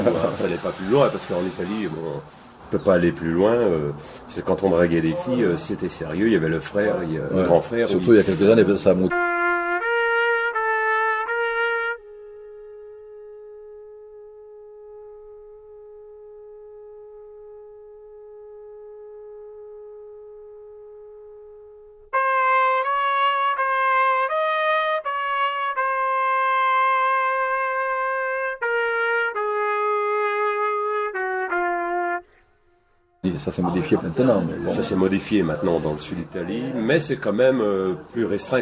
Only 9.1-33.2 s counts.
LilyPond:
\new Staff \with { instrumentName = "trumpet" } { \time 4/4 \tempo 4 = 83 f'4 ais'4 a'4 ais'4 | gis'1~ | gis'1~ | gis'1~ |
gis'2 c''4 cis''4 | c''4 dis''4 cis''4 c''4~ | c''2. ais'4 | gis'2~ gis'8 fis'8 f'4 | }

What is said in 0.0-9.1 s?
hein. Ça n'est pas plus loin, parce qu'en Italie, bon, pas aller plus loin. euh, c'est quand on draguait des filles, euh, c'était sérieux. Il y avait le frère, il y a le grand frère. Surtout oui. il y a quelques années, ça,